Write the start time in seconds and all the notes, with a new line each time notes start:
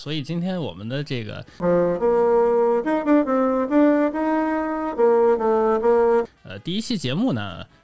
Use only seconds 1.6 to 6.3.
1.60 F3
1.99 A#3
2.84 D#4
3.05 D4
3.25 C4
3.69 D4
4.12 D#4
4.96 A#3
5.37 A3
5.81 A#3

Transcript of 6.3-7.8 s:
呃第一期节目呢，